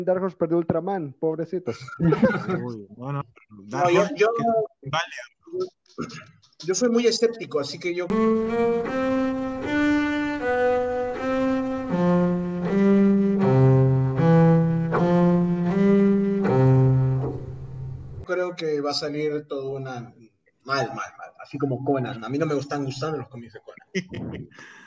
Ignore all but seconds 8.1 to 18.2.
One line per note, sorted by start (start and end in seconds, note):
8.10 8.48 A3
8.48 8.86 A#3
8.87 9.63 C4
9.65 10.40 D4
10.40 11.16 B3
11.17 11.90 C4
11.90 12.66 F3
12.68 13.42 G3
13.42 14.18 C3
14.18 14.94 E3
14.97 15.69 F3
15.69 16.45 G3
16.48 17.23 C3